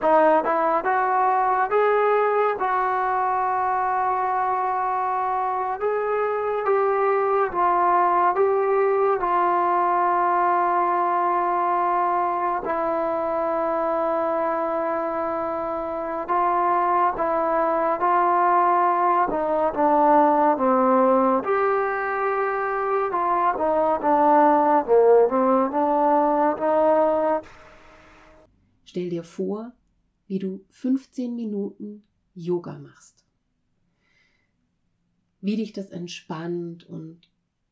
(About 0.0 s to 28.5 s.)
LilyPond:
\new Staff \with { instrumentName = "trombone" } { \time 4/4 \tempo 4 = 70 dis'8 e'8 fis'4 gis'4 fis'4~ | fis'2~ fis'8. gis'4 g'16~ | g'8. f'4 g'4 f'4~ f'16~ | f'2~ f'8. e'4~ e'16~ |
e'2. f'4 | e'4 f'4. dis'8 d'4 | c'4 g'2 f'8 dis'8 | d'4 ais8 c'8 d'4 dis'4 | }